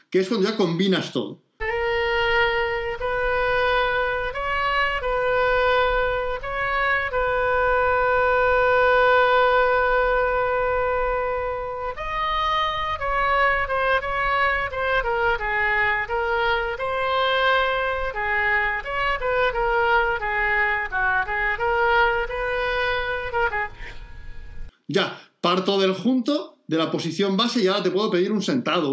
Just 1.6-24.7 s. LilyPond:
\new Staff \with { instrumentName = "oboe" } { \time 4/4 \tempo 4 = 87 ais'2 b'2 | cis''4 b'2 cis''4 | b'1~ | b'2. dis''4~ |
dis''8 cis''4 c''8 cis''4 c''8 ais'8 | gis'4 ais'4 c''2 | gis'4 cis''8 b'8 ais'4 gis'4 | fis'8 gis'8 ais'4 b'4. ais'16 gis'16 | }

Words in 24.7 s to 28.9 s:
Ya parto del junto, de la posición base, y ahora te puedo pedir un sentado,